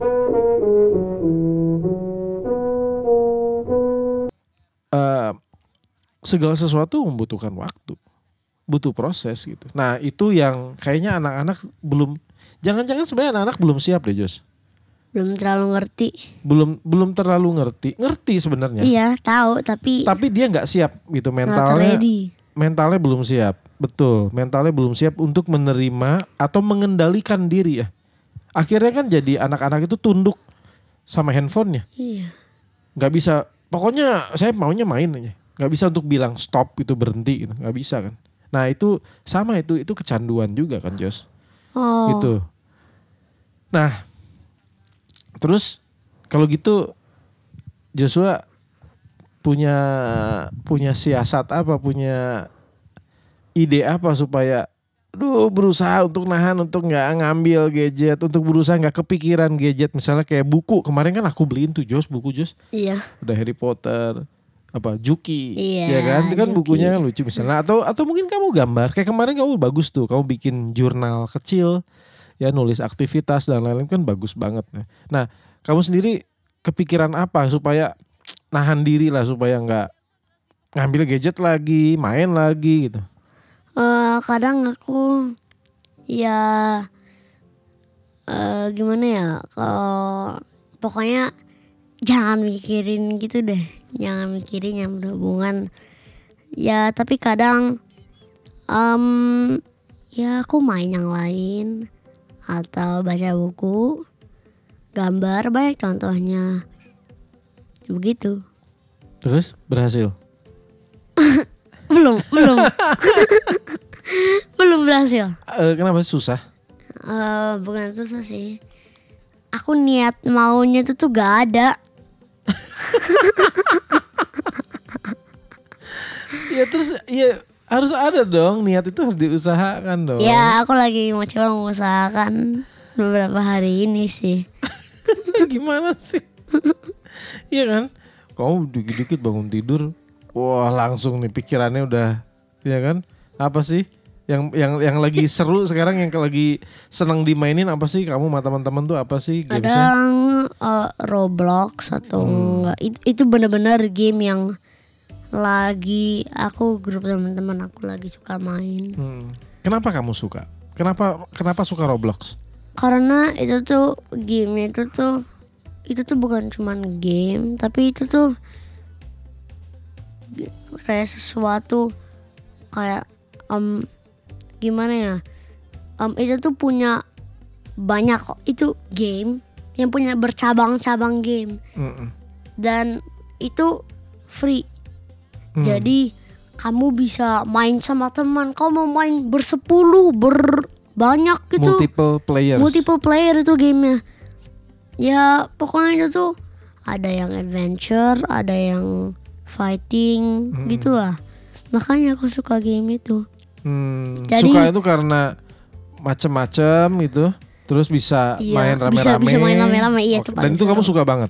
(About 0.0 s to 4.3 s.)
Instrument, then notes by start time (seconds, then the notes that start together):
tuba
0.00 B3
0.32 A#3
0.60 G#3
0.92 F#3
1.21 E3
1.82 F#3
2.44 B3
3.04 A#3
3.68 B3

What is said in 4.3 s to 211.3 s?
eh, segala sesuatu membutuhkan waktu, butuh proses gitu. Nah itu yang kayaknya anak-anak belum, jangan-jangan sebenarnya anak-anak belum siap deh Jos, Belum terlalu ngerti. belum belum terlalu ngerti, ngerti sebenarnya, Iya, tahu tapi tapi dia nggak siap gitu mentalnya, mentalnya belum siap, betul, mentalnya belum siap untuk menerima atau mengendalikan diri ya. Akhirnya kan jadi anak-anak itu tunduk sama handphonenya, Iya. nggak bisa. Pokoknya saya maunya main aja, nggak bisa untuk bilang stop itu berhenti, gitu. nggak bisa kan. Nah itu sama itu itu kecanduan juga kan Jos, Oh. gitu. Nah terus kalau gitu Joshua punya punya siasat apa punya ide apa supaya Duh berusaha untuk nahan untuk nggak ngambil gadget untuk berusaha nggak kepikiran gadget. Misalnya kayak buku kemarin kan aku beliin tuh Jos buku Jos. Iya. udah Harry Potter apa Juki Iya, ya kan? Itu kan Juki. bukunya kan lucu misalnya. Atau atau mungkin kamu gambar. Kayak kemarin kamu bagus tuh kamu bikin jurnal kecil ya nulis aktivitas dan lain-lain kan bagus banget nah kamu sendiri kepikiran apa supaya nahan diri lah supaya nggak ngambil gadget lagi main lagi gitu Eh, kadang aku ya eh gimana ya kalau pokoknya jangan mikirin gitu deh jangan mikirin yang berhubungan. Ya tapi kadang em ya aku main yang lain atau baca buku gambar banyak contohnya. Begitu. Terus berhasil belum belum belum berhasil Eh, kenapa susah Eh, bukan susah sih. Aku niat maunya itu tuh gak ada. ya terus ya harus ada dong niat itu harus diusahakan dong Ya aku lagi mau coba mengusahakan beberapa hari ini sih. gimana sih? Iya kan? Kamu dikit-dikit bangun tidur, wah langsung nih pikirannya udah, ya kan? Apa sih? Yang yang yang lagi seru sekarang yang lagi senang dimainin apa sih? Kamu sama teman-teman tuh apa sih gamesnya? Kadang eh, Roblox atau enggak itu, itu bener-bener game yang lagi aku grup teman-teman aku lagi suka main. Hmm. Kenapa kamu suka? Kenapa kenapa suka Roblox? Karena itu tuh game itu tuh itu tuh bukan cuman game tapi itu tuh kayak sesuatu kayak em, gimana ya Em, itu tuh punya banyak kok itu game yang punya bercabang-cabang game Mm-mm. dan itu free Hmm. jadi kamu bisa main sama teman. Kau mau main bersepuluh, berbanyak gitu. Multiple players. Multiple player itu gamenya. Ya pokoknya itu tuh ada yang adventure, ada yang fighting, Mm-mm. gitulah. Makanya aku suka game itu. Hmm, Jadi- suka itu karena macem-macem gitu. Terus bisa Iya, main bisa- rame-rame. bisa main rame-rame, iya, itu Oke, Dan itu kamu suka banget.